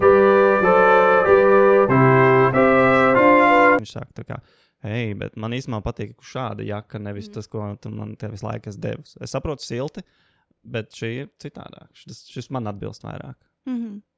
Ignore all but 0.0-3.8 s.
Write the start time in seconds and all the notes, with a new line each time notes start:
0.00 G3 G4 B4 D5
0.60 F#3 A4 C5
1.24 G3 G4 B4
1.87 C3 E4 G4 C5
2.52 C4 G4 C5 E5
3.14 D4 F4 F5
3.48 B4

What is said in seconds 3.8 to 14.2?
Viņš saka, tā kā, hei, bet man īstenībā patīk šāda jaka, nevis mm. tas, ko tu man te visu laiku esi devis. Es saprotu silti, bet šī ir citādāk. Šis, šis man atbilst vairāk. Mm -hmm.